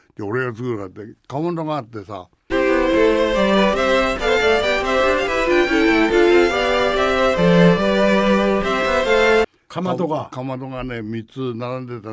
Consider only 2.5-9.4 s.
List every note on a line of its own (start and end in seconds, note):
2.50 2.68 C4
2.50 3.33 E4
2.50 2.91 G4
2.50 3.34 C5
2.68 2.89 B3
2.94 3.36 A3
2.94 3.14 A4
3.14 3.54 C5
3.33 3.73 G3
3.33 4.17 G4
3.33 3.75 D5
3.54 3.75 B4
3.73 4.15 C4
3.73 4.18 C5
3.73 4.17 E5
4.18 4.39 B3
4.18 4.62 A4
4.18 4.28 D5
4.18 4.62 F5
4.28 4.38 C5
4.40 4.61 A3
4.40 4.83 D5
4.61 4.81 B3
4.61 5.45 G4
4.61 4.83 G5
4.81 5.02 C4
4.81 5.25 C5
4.81 5.16 E5
5.03 5.24 D4
5.18 5.27 F5
5.25 5.48 E4
5.25 5.67 B4
5.25 5.49 E5
5.45 5.67 D4
5.45 5.67 F4
5.45 6.11 G5
5.67 5.88 C#4
5.67 6.10 E4
5.67 6.51 A4
5.88 6.09 A3
6.10 6.29 D4
6.10 6.50 F4
6.10 6.95 F5
6.29 6.50 C4
6.50 6.92 B3
6.50 7.34 G4
6.50 7.15 D5
6.94 7.36 C4
6.94 7.36 E5
7.16 7.79 C5
7.36 7.76 F3
7.36 7.78 A4
7.36 8.63 D5
7.76 8.61 G3
7.76 9.05 G4
7.76 8.62 B4
8.62 8.84 C4
8.62 9.44 C5
8.62 9.05 E5
8.85 9.04 B3
9.04 9.44 A3
9.04 9.44 A4
9.04 9.44 F5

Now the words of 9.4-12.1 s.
かまどが。かまどがね3つ並んでた。